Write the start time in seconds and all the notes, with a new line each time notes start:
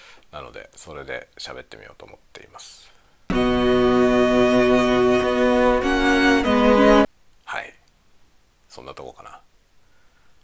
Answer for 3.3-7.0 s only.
3.30 B2 B3 F#4 D#5
5.22 B3
5.82 A#3 C#4 F#5
6.43 G#3 B3 B4 D#5
6.75 C#4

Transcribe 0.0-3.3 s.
なのでそれで喋ってみようと思っています。